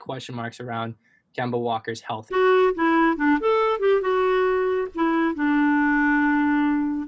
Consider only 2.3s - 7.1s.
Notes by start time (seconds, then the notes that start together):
2.31 F#4
2.74 E4
3.17 D4
3.40 A4
3.79 G4
4.01 F#4
4.94 E4
5.34 D4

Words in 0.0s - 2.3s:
question marks around Kemba Walker's health.